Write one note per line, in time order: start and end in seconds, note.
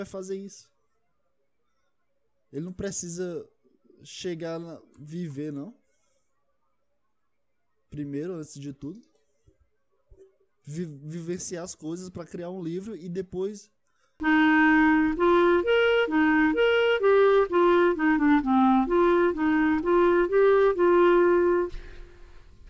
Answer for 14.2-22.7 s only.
14.20 15.14 D#4
15.16 15.63 F4
15.63 16.07 A#4
16.07 16.53 D#4
16.53 17.00 A#4
17.00 17.47 G4
17.49 17.95 F4
17.95 18.17 D#4
18.17 18.41 D4
18.41 18.87 C4
18.87 19.33 F4
19.33 19.80 D#4
19.82 20.29 F4
20.29 20.75 G4
20.75 21.69 F4